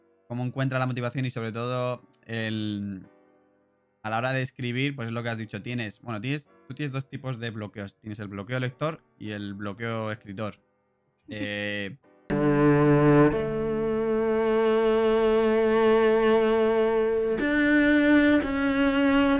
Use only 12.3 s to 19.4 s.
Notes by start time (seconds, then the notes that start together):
12.30 D3
13.31 A3
17.39 D4
18.42 C#4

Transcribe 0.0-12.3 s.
¿Cómo encuentra la motivación y sobre todo el a la hora de escribir, pues es lo que has dicho, tienes, bueno, tienes, tú tienes dos tipos de bloqueos, tienes el bloqueo lector y el bloqueo escritor. Eh,